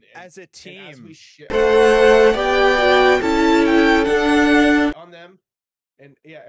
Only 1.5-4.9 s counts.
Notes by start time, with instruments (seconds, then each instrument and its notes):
1.50 cello A3, viola A4, violin C5 F#5
2.33 cello B3, viola G4, violin D5 G5
2.77 viola F#4
3.20 cello C#4, viola E4, violin A4 A5
3.65 violin G5
4.04 viola D4, cello D4, violin F#5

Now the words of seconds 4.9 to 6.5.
on them, and yeah,